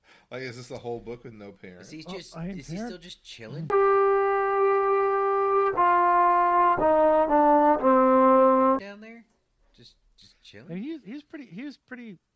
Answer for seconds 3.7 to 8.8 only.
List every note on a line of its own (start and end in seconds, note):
3.70 5.73 G4
5.76 6.77 F4
6.80 7.28 D#4
7.28 7.79 D4
7.80 8.79 C4